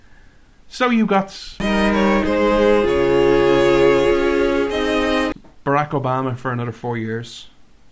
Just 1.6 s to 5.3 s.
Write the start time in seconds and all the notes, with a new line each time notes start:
1.60 G3 D#4 A#4 D#5
1.93 C#5
2.23 G#3 G#4 C5
2.83 C#3 F4 C#5
4.09 C#4
4.70 C4 D#4 D#5